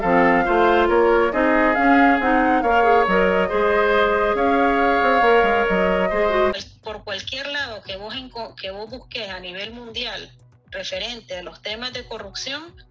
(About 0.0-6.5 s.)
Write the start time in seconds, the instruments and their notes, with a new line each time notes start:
0.00 bassoon F3, clarinet C4, oboe A4, flute F5
0.45 bassoon A3, clarinet F4, oboe C5
0.88 bassoon A#3, oboe A#4, flute C#5
1.31 bassoon C4, clarinet D#4, oboe G#4, flute D#5
1.74 clarinet C#4, bassoon C#4, flute F5
2.19 bassoon C4, clarinet D#4, flute F#5
2.61 bassoon A#3, clarinet A#4, oboe C#5, flute F5
2.83 clarinet G#4
3.07 bassoon F#3, clarinet A#4, flute D#5
3.48 bassoon G#3, clarinet G#4, oboe C5
4.34 bassoon C#4, oboe C#5, flute F5
5.02 bassoon C4
5.21 bassoon A#3, clarinet A#4
5.43 bassoon G#3
5.67 bassoon F#3, flute D#5
6.09 bassoon G#3, clarinet G#4, oboe C5
6.29 clarinet F#4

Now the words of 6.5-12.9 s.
por cualquier lado que vos, que vos busques a nivel mundial referente a los temas de corrupción,